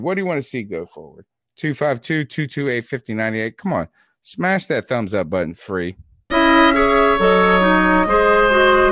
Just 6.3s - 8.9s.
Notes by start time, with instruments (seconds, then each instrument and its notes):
6.30 bassoon C#4, clarinet E4, oboe D#5, flute E5
6.73 clarinet G#4, oboe C#5
7.18 bassoon F#3, clarinet A4, flute D#5
7.60 clarinet D#4
8.06 bassoon G#3, clarinet G#4, oboe C5
8.49 clarinet F#4